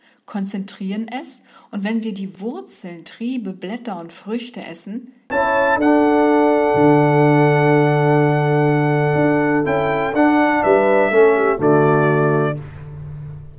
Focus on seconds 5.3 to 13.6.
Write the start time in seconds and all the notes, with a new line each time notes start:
5.30 C#4 E4 C#5 A5
5.76 D4 A4 F#5
6.74 D3
9.15 D4
9.65 C#4 E4 G5
10.13 D4 F#5
10.62 G3 B4 E5
11.10 A3 C#4 A4
11.35 G4
11.58 D3 A3 F#4 D5